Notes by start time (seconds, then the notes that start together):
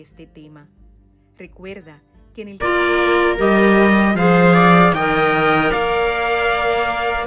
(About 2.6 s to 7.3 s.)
2.60 A#3 F4 A#4 D5
3.37 G3 G4 D#5
4.15 F3 G#4 C5 F5
4.54 D5
4.92 D#3 A#4 D#5 G5
5.69 A#3 D5 F5